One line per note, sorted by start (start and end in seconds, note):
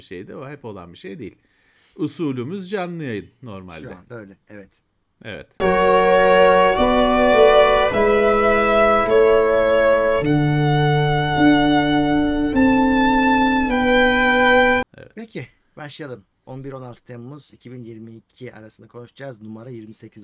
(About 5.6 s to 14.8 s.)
5.60 6.77 F#3
5.60 7.91 F#4
5.60 6.76 A#4
5.60 6.75 C#5
6.75 7.32 B3
6.75 9.06 B4
6.75 7.91 D5
7.32 7.90 A3
7.92 9.05 G#3
7.92 10.23 E4
7.92 9.08 E5
9.05 10.20 A3
9.05 13.68 A4
9.05 10.24 C#5
10.20 11.36 D3
10.20 14.83 D4
10.20 12.54 F#5
11.37 12.52 D4
12.53 13.67 C4
12.53 13.70 A5
13.67 14.83 B3
13.67 14.83 B4
13.67 14.83 G5